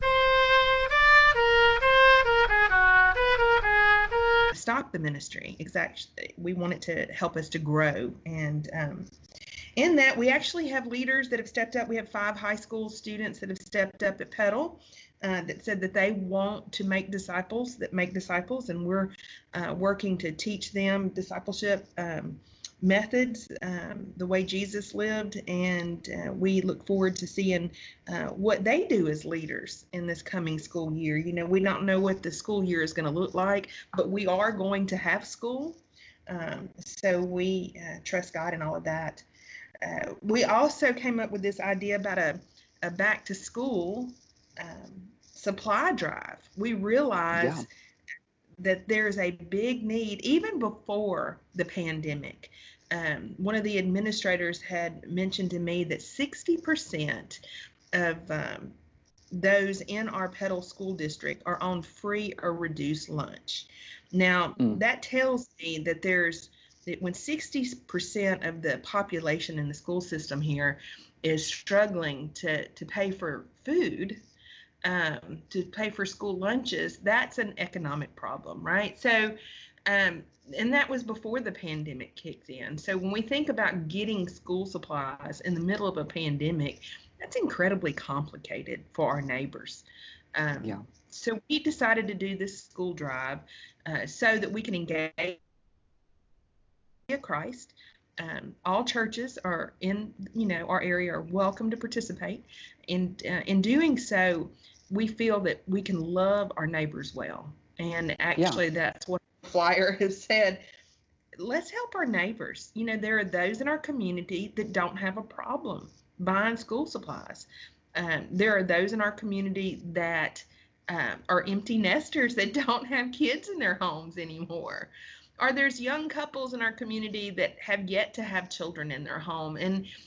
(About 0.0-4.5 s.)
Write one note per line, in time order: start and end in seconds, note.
0.01 0.89 C5
0.89 1.34 D5
1.35 1.80 A#4
1.81 2.24 C5
2.24 2.47 A#4
2.49 2.69 G#4
2.69 3.15 F#4
3.15 3.38 B4
3.38 3.60 A#4
3.62 4.07 G#4
4.11 4.52 A#4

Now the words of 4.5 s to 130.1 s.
stop the ministry. Exactly, we want it to help us to grow and um, in that we actually have leaders that have stepped up. We have five high school students that have stepped up at Petal uh, that said that they want to make disciples that make disciples, and we're uh, working to teach them discipleship um, methods, um, the way Jesus lived, and uh, we look forward to seeing uh, what they do as leaders in this coming school year. You know, we don't know what the school year is going to look like, but we are going to have school. Um, so we uh, trust God in all of that. Uh, we also came up with this idea about a, a back to school um, supply drive. We realized yeah. that there's a big need, even before the pandemic. Um, one of the administrators had mentioned to me that 60% of um, those in our Petal School District are on free or reduced lunch. Now, mm. that tells me that there's when 60% of the population in the school system here is struggling to, to pay for food, um, to pay for school lunches, that's an economic problem, right? So, um, and that was before the pandemic kicked in. So when we think about getting school supplies in the middle of a pandemic, that's incredibly complicated for our neighbors. Um, yeah. So we decided to do this school drive uh, so that we can engage of Christ. Um, all churches are in you know our area are welcome to participate. In uh, in doing so, we feel that we can love our neighbors well, and actually yeah. that's what the flyer has said. Let's help our neighbors. You know, there are those in our community that don't have a problem buying school supplies. Um, there are those in our community that um, are empty nesters that don't have kids in their homes anymore. Or there's young couples in our community that have yet to have children in their home. And